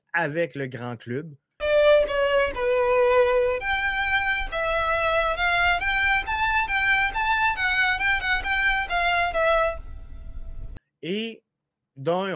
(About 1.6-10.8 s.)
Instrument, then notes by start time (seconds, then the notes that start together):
violin
1.60 D5
2.07 C#5
2.55 B4
3.60 G5
4.51 E5
5.36 F5
5.80 G5
6.26 A5
6.67 G5
7.14 A5
7.56 F#5
7.99 G5
8.20 F#5
8.43 G5
8.89 F5
9.33 E5